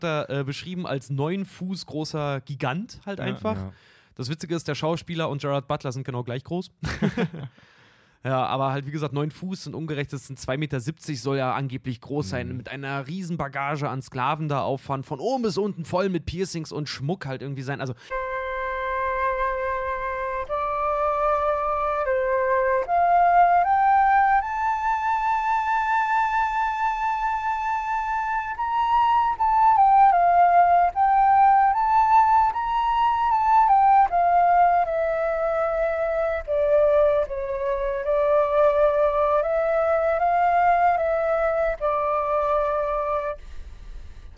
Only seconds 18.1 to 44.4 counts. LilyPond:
\new Staff \with { instrumentName = "flute" } { \time 4/4 \tempo 4 = 76 c''2. d''4~ | d''4 c''4 f''4 g''4 | a''1~ | a''4~ a''16 ais''4 a''8 g''8 f''8.~ |
f''16 g''4 a''4 ais''4 a''8 g''16~ | g''16 f''4 e''2 d''8.~ | d''16 cis''4 d''4.~ d''16 e''4 | f''4 e''4 d''2 | }